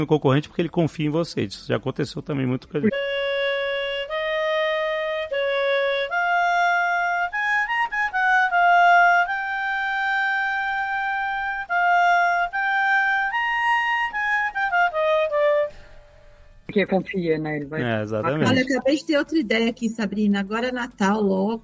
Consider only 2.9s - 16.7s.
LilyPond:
\new Staff \with { instrumentName = "clarinet" } { \time 4/4 \tempo 4 = 150 cis''2. dis''4~ | dis''2 cis''2 | f''2. gis''4 | ais''8 gis''8 fis''4 f''2 |
g''1~ | g''2 f''2 | g''2 ais''2 | gis''4 g''8 f''8 dis''4 d''4 | }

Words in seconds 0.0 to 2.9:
no concorrente porque ele confia em você. Isso já aconteceu também muito com a gente.